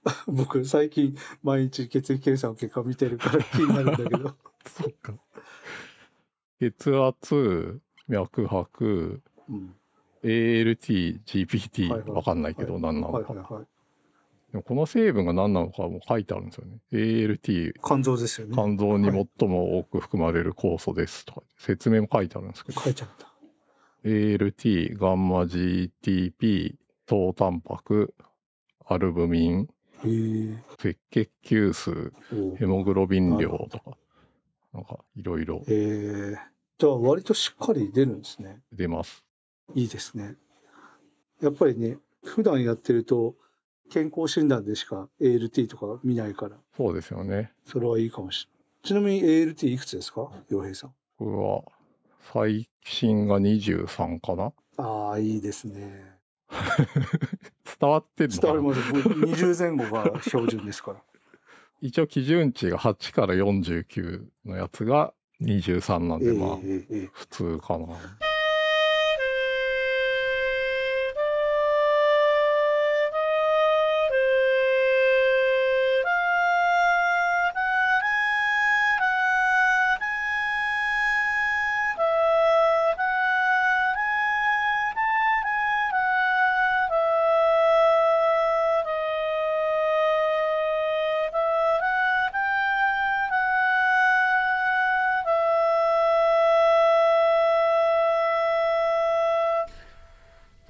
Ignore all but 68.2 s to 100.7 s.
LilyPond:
\new Staff \with { instrumentName = "clarinet" } { \time 4/4 \tempo 4 = 61 dis''4 c''2 d''4~ | d''4 dis''4 c''2 | f''4. fis''8 gis''4 fis''4 | gis''2 e''4 fis''4 |
gis''4 a''8 gis''8 fis''4 e''4~ | e''4 dis''2~ dis''8 e''8 | fis''8 g''4 fis''2 e''8~ | e''1 | }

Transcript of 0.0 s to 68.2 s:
僕最近毎日血液検査の結果見てるから気になるんだけど。そっか。血圧、脈拍、うん、ALT、GPT、はいはいわかんないけど何なのか。はいはいはい。でもこの成分が何なのかも書いてあるんですよね。ALT、肝臓ですよね。肝臓に最も多く含まれる酵素ですとか、説明も書いてあるんですけど、書いった。ALT、ガンマ GTP、糖タンパク、アルブミン。赤血球数、おヘモグロビン量とか、なんかいろいろええ。じゃあ割としっかり出るんですね。出ます。いいですね。やっぱりね、普段やってると 健康診断でしか ALT とか見ないから、そうですよね。それはいいかもしれない。ちなみに ALT いくつですか？洋平さん。これは、最新が23かなああ、いいですね。伝わってる伝わります。僕20前後が標準ですから。一応基準値が8から49のやつが23なんええで、まあ、普通かな。